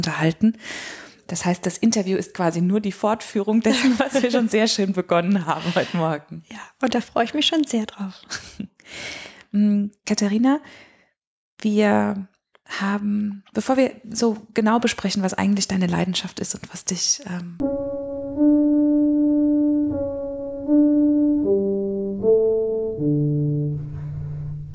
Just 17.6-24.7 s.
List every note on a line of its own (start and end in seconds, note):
17.60 18.36 C#4
18.36 19.89 D4
19.90 20.66 C#4
20.66 21.43 D4
21.43 22.20 G3
22.21 22.97 A3
22.97 23.74 D3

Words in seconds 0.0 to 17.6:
unterhalten. Das heißt, das Interview ist quasi nur die Fortführung dessen, was wir schon sehr schön begonnen haben heute Morgen. Ja, und da freue ich mich schon sehr drauf. Mm, Katharina, wir haben, bevor wir so genau besprechen, was eigentlich deine Leidenschaft ist und was dich, ähm,